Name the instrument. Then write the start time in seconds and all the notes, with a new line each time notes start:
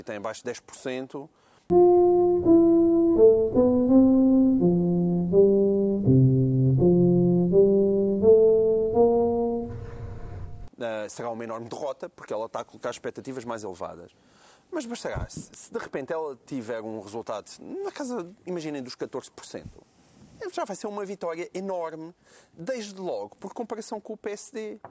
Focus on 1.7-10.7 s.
tuba
1.70 F4
2.45 E4
3.16 A3
3.54 B3
3.88 C4
4.60 F3
5.31 G3
6.05 C3
6.79 F3
7.51 G3
8.21 A3
8.93 A#3